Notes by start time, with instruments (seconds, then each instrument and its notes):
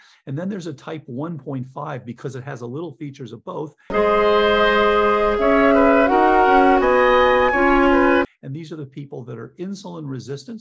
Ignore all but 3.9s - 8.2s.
3.90 bassoon G#3, clarinet G#4, oboe C5, flute D#5
5.38 bassoon C#4, oboe C#5, flute E5
5.74 oboe B4
6.06 bassoon D#4, clarinet F#4, oboe A#4, flute F#5
6.46 bassoon C#4
6.79 bassoon B3, oboe D#5, flute G#5
7.51 bassoon C#4, clarinet F4, oboe C#5
7.92 oboe B4